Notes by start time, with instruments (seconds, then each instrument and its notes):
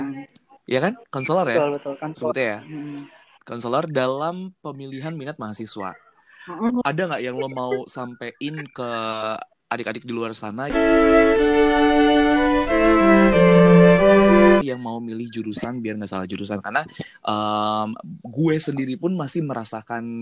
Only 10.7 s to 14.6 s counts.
10.70 cello C#4, viola E4, violin A4 E5
11.37 cello D4, viola D4, violin F#5
12.35 violin B4
12.66 cello A3, viola E4, violin C5 E5
12.99 cello G3
13.32 cello F3, viola A4, violin D5
13.97 cello G3, viola G4, violin B4
14.28 viola F4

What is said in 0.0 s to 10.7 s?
Mm-mm. ya. Kan, konselor ya, betul betul sebutnya ya, konselor dalam pemilihan minat mahasiswa. Ada nggak yang lo mau sampein ke adik-adik di luar sana